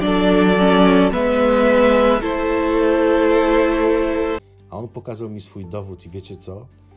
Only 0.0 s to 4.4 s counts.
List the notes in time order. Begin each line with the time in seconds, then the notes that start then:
0.00 F#3 D4 A4 D5
0.59 C#4
1.11 G#3 B3 B4 E5
2.20 A3 E4 A4 C5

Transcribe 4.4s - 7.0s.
A on pokazał mi swój dowód i wiecie co?